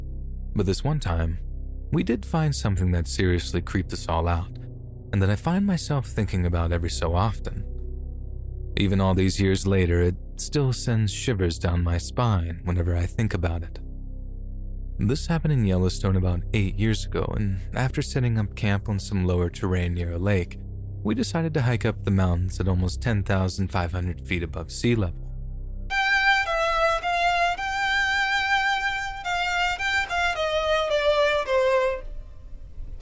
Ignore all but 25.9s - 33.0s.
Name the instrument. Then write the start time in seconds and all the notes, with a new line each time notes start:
violin
25.90 G5
26.46 E5
27.02 F5
27.57 G5
29.23 F5
29.78 G5
30.09 F5
30.35 D#5
30.89 D5
31.46 C5